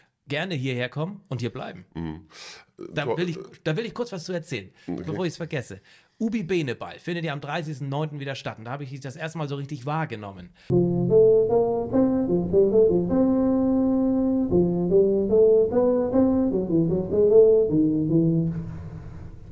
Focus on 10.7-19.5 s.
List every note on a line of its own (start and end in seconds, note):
10.70 11.09 F3
11.09 11.49 A3
11.49 11.89 A#3
11.92 12.27 C4
12.27 12.47 F3
12.51 12.71 G3
12.71 12.89 A3
12.89 13.09 F3
13.09 14.49 C4
14.50 14.90 F3
14.90 15.29 G3
15.29 15.69 A3
15.71 16.11 B3
16.12 16.51 C4
16.51 16.69 F#3
16.69 16.89 E3
16.89 17.09 F#3
17.11 17.30 G#3
17.30 17.69 A3
17.69 18.09 D#3
18.09 18.49 E3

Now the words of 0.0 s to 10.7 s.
gerne hierher kommen und hier bleiben? Da, Tor- will ich, da will ich kurz was zu erzählen, bevor ich es vergesse. Ubi Beneball findet ja am 30.09. wieder statt. Und da habe ich das erste Mal so richtig wahrgenommen.